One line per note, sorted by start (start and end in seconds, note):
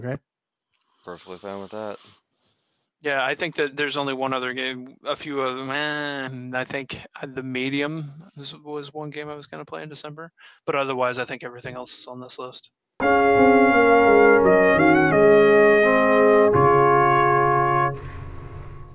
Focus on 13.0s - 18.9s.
13.00 13.35 C#4
13.00 15.82 C#4
13.00 13.71 G#4
13.00 14.42 F5
13.36 13.71 C4
13.71 14.05 A#3
13.71 14.76 A#4
14.05 14.40 G#3
14.42 14.74 F#3
14.42 14.79 D#5
14.74 15.09 D#3
14.74 15.11 F#4
14.74 14.94 F5
14.94 15.11 F#5
15.11 16.52 G#3
15.11 17.93 G#4
15.11 16.52 D#5
15.82 16.52 C4
16.52 17.95 C#3
16.52 17.93 F4
16.52 17.94 C#5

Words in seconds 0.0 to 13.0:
okay? perfectly fine with that. Yeah, I think that there's only one other game. A few of them. eh, I think the medium was, was one game I was going to play in December, but otherwise, I think everything else is on this list,